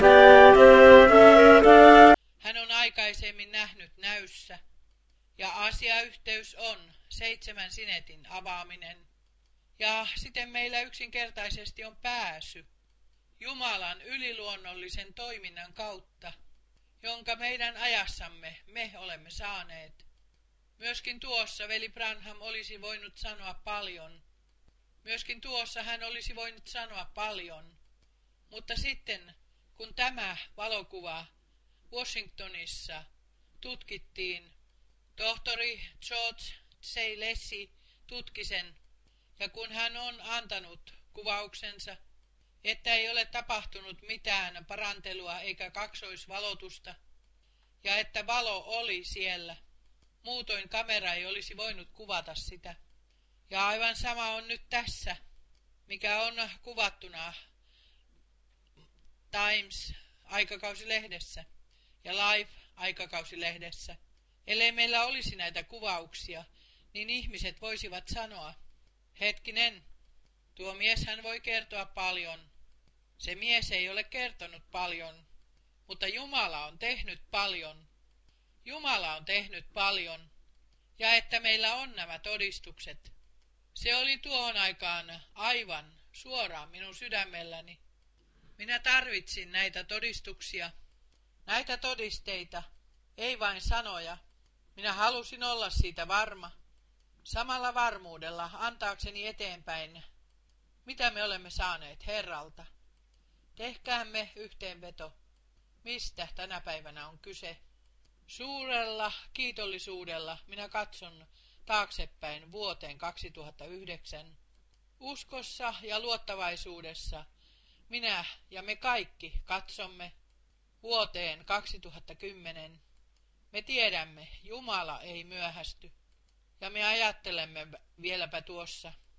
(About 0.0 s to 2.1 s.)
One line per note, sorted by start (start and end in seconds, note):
0.00 0.54 B3
0.00 1.08 G4
0.00 0.55 D5
0.00 0.54 G5
0.54 1.09 C4
0.54 1.08 C5
0.54 1.62 E5
1.08 1.63 C#4
1.08 1.35 A4
1.08 1.62 E5
1.35 1.61 A#4
1.61 2.14 D4
1.61 2.14 A4
1.61 2.14 D5
1.61 2.14 F5